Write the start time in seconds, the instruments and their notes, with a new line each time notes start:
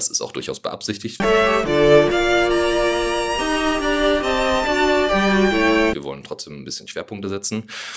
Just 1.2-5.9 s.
1.20 cello A3, viola A4, violin C#5 E5
1.45 viola G4
1.64 cello D3, viola F4, violin A4 D5
2.09 cello A#3, violin D5 F5
2.49 violin A#5
3.36 cello D#4, viola G4, violin D#5
3.79 cello D4, violin D5
4.22 cello C4, violin D#5 A5
4.65 cello D4, viola F#4, violin D5
5.08 cello G3, viola G4, violin G5
5.30 viola F#4
5.51 cello A3, viola E4, violin C#5